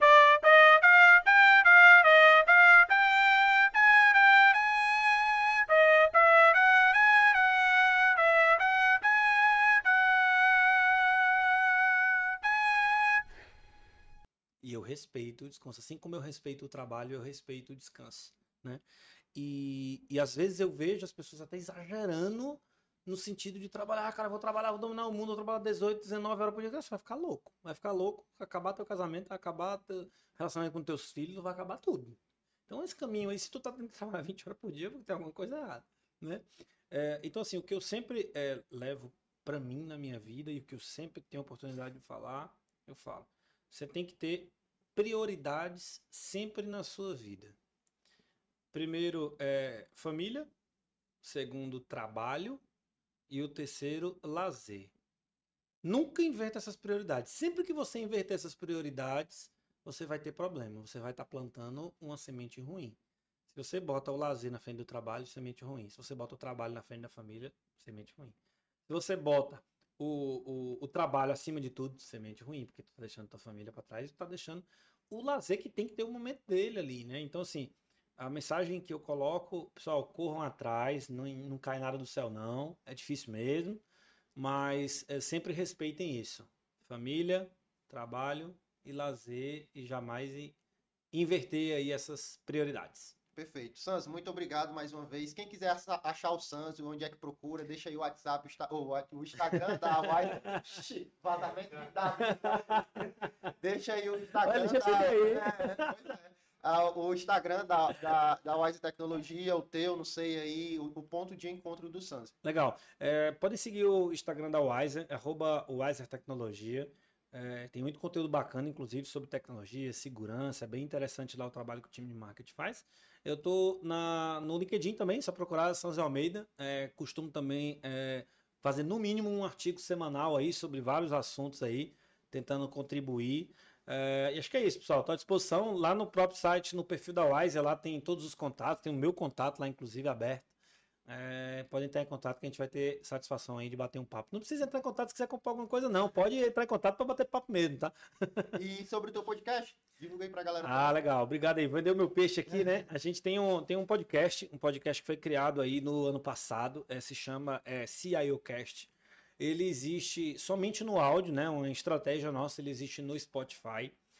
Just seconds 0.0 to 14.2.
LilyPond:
\new Staff \with { instrumentName = "trumpet" } { \time 4/4 \tempo 4 = 145 d''4 dis''4 f''4 g''4 | f''4 dis''4 f''4 g''4~ | g''4 gis''4 g''4 gis''4~ | gis''4.~ gis''16 dis''4 e''4 fis''16~ |
fis''8. gis''4 fis''2 e''16~ | e''8. fis''4 gis''2 fis''16~ | fis''1~ | fis''2 gis''2 | }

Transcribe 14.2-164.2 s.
E eu respeito o descanso. Assim como eu respeito o trabalho, eu respeito o descanso, né? E, e às vezes eu vejo as pessoas até exagerando no sentido de trabalhar, ah, cara, vou trabalhar, vou dominar o mundo, vou trabalhar 18, 19 horas por dia, você vai ficar louco. Vai ficar louco, acabar teu casamento, acabar teu relacionamento com teus filhos, vai acabar tudo. Então esse caminho aí, se tu tá tendo que trabalhar 20 horas por dia, tem alguma coisa errada, né? É, então assim, o que eu sempre é, levo para mim na minha vida e o que eu sempre tenho oportunidade de falar, eu falo. Você tem que ter prioridades sempre na sua vida. Primeiro, é, família. Segundo, trabalho. E o terceiro, lazer. Nunca inverta essas prioridades. Sempre que você inverter essas prioridades, você vai ter problema. Você vai estar tá plantando uma semente ruim. Se você bota o lazer na frente do trabalho, semente ruim. Se você bota o trabalho na frente da família, semente ruim. Se você bota o, o, o trabalho acima de tudo, semente ruim, porque tu tá deixando tua família para trás tu tá deixando o lazer que tem que ter o momento dele ali, né? Então, assim, a mensagem que eu coloco, pessoal, corram atrás, não, não cai nada do céu, não. É difícil mesmo, mas é, sempre respeitem isso. Família, trabalho e lazer e jamais inverter aí essas prioridades. Perfeito. Sans, muito obrigado mais uma vez. Quem quiser achar o Sans, onde é que procura, deixa aí o WhatsApp, o Instagram da Wise. Vazamento dados. Deixa aí o Instagram. Olha, da... aí. É, é. Ah, o Instagram da, da, da Wise Tecnologia, o teu, não sei aí, o, o ponto de encontro do Sans. Legal. É, podem seguir o Instagram da Wiser, arroba Wiser Tecnologia. É, tem muito conteúdo bacana, inclusive, sobre tecnologia, segurança. É bem interessante lá o trabalho que o time de marketing faz. Eu tô na, no LinkedIn também, só procurar São José Almeida. É, costumo também é, fazer no mínimo um artigo semanal aí sobre vários assuntos aí, tentando contribuir. É, e acho que é isso, pessoal. Estou à disposição lá no próprio site, no perfil da Wise, lá tem todos os contatos, tem o meu contato lá, inclusive, aberto. É, pode entrar em contato que a gente vai ter satisfação aí de bater um papo. Não precisa entrar em contato se quiser comprar alguma coisa, não. Pode entrar em contato para bater papo mesmo, tá? e sobre o teu podcast? Divulguei pra galera. Ah, legal. Obrigado aí. Vendeu meu peixe aqui, né? A gente tem um, tem um podcast, um podcast que foi criado aí no ano passado, é, se chama é, CIOcast. Ele existe somente no áudio, né? Uma estratégia nossa, ele existe no Spotify.